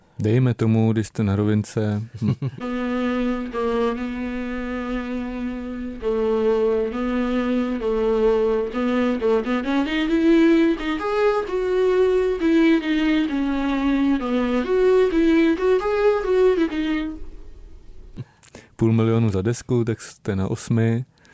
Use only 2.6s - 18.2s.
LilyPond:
\new Staff \with { instrumentName = "viola" } { \time 4/4 \tempo 4 = 132 b2 ais4 b4~ | b2.~ b8 a8~ | a4. b2 a8~ | a4. b4 a8 b8 cis'8 |
dis'8 e'4. dis'8 gis'4 fis'8~ | fis'4. e'4 dis'4 cis'8~ | cis'4. b4 fis'4 e'8~ | e'8 fis'8 gis'4 fis'8. e'16 dis'4 | }